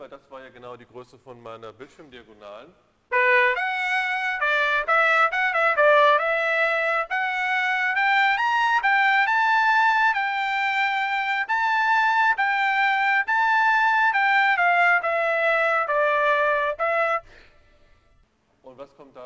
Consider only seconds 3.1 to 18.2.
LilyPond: \new Staff \with { instrumentName = "trumpet" } { \time 4/4 \tempo 4 = 136 b'4 fis''2 d''4 | e''4 fis''8 e''8 d''4 e''4~ | e''4 fis''2 g''4 | ais''4 g''4 a''2 |
g''2. a''4~ | a''4 g''2 a''4~ | a''4 g''4 f''4 e''4~ | e''4 d''2 e''4 | }